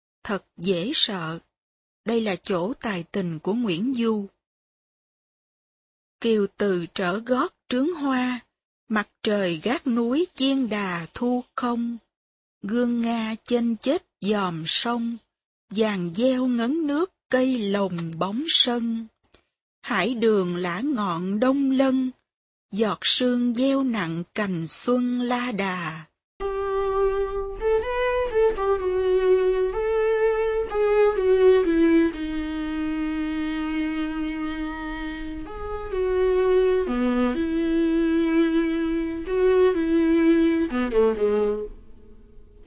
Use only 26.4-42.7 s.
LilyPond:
\new Staff \with { instrumentName = "viola" } { \time 4/4 \tempo 4 = 126 g'2~ g'8 a'8 b'4 | a'8 g'8 fis'2 a'4~ | a'4 gis'4 fis'4 e'4 | dis'1~ |
dis'2. gis'4 | fis'2 b4 e'4~ | e'2. fis'4 | e'2 b8 a8 gis4 | }